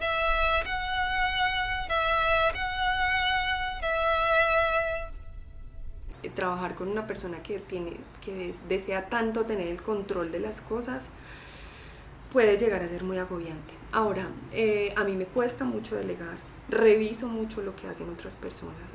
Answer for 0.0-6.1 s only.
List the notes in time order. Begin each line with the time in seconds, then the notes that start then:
0.00 E5
0.65 F#5
1.88 E5
2.54 F#5
3.82 E5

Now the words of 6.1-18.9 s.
trabajar con una persona que, tiene, que desea tanto tener el control de las cosas puede llegar a ser muy agobiante. Ahora, eh, a mí me cuesta mucho delegar reviso mucho lo que hacen otras personas,